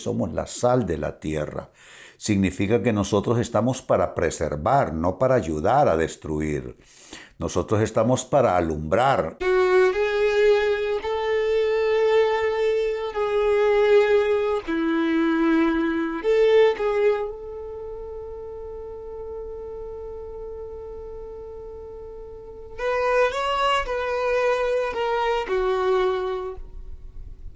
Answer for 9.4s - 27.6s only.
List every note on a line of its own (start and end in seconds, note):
9.40 9.92 F#4
9.92 10.99 G#4
11.02 13.13 A4
13.13 14.60 G#4
14.67 16.22 E4
16.22 16.76 A4
16.77 17.29 G#4
17.29 22.79 A4
22.79 23.32 B4
23.32 23.85 C#5
23.85 24.93 B4
24.93 25.46 A#4
25.48 26.55 F#4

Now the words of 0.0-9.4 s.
somos la sal de la tierra. Significa que nosotros estamos para preservar, no para ayudar a destruir. Nosotros estamos para alumbrar